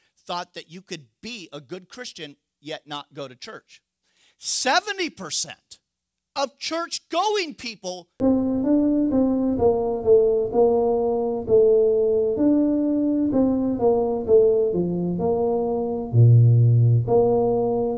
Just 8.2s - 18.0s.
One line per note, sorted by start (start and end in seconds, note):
8.20 8.63 C4
8.63 9.10 D4
9.11 9.58 C4
9.58 10.03 A#3
10.03 10.50 A3
10.52 11.46 A#3
11.47 12.36 A3
12.36 13.30 D4
13.32 13.79 C4
13.79 14.26 A#3
14.26 14.73 A3
14.73 15.18 F3
15.18 16.12 A#3
16.12 17.06 A#2
17.07 17.98 A#3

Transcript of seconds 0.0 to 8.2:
thought that you could be a good Christian yet not go to church. 70% of church going people